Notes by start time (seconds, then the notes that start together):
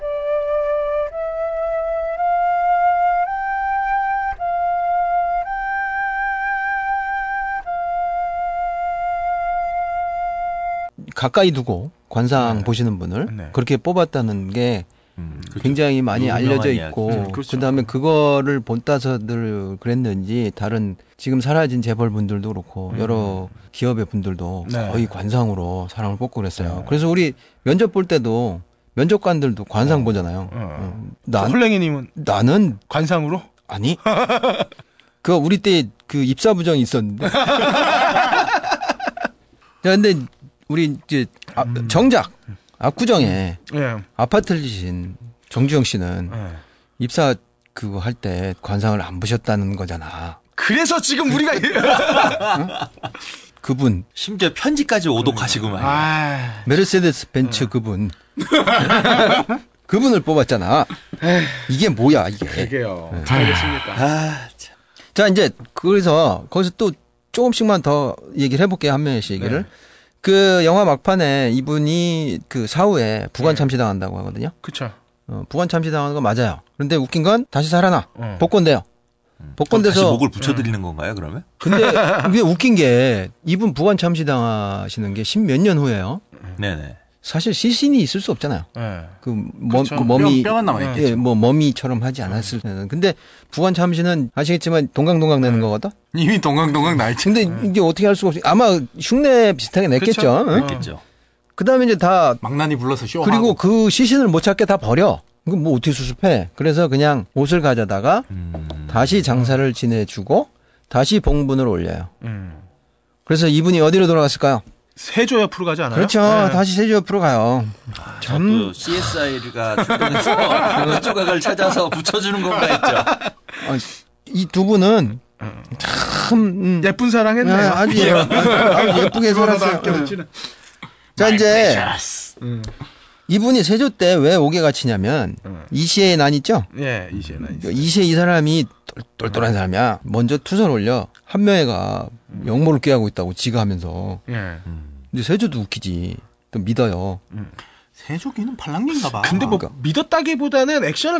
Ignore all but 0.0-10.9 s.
0.00 D5
1.10 E5
2.17 F5
3.25 G5
4.38 F5
5.43 G5
7.65 F5